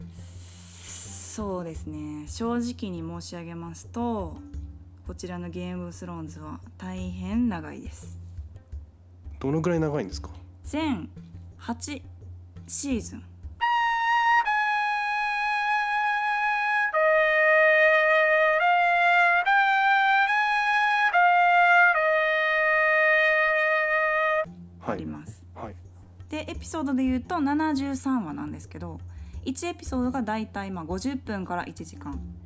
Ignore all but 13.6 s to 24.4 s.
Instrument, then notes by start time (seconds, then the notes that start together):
trumpet
13.60 A#5
14.44 G#5
16.93 D#5
18.59 F5
19.45 G5
20.27 G#5
21.12 F5
21.94 D#5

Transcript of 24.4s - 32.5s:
あはい。ります。はい。でエピソードで言うと73話なんですけど 1エピソードがだいたいまあ50分から1時間。